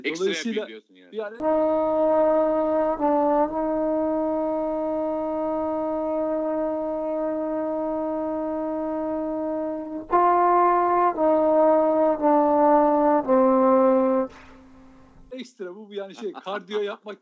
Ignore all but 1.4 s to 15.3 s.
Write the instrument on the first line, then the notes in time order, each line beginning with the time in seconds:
trombone
1.40 D#4
2.98 D4
3.49 D#4
10.11 F4
11.15 D#4
12.19 D4
13.24 C4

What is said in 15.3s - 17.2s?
ekstra bu yani şey kardiyo yapmak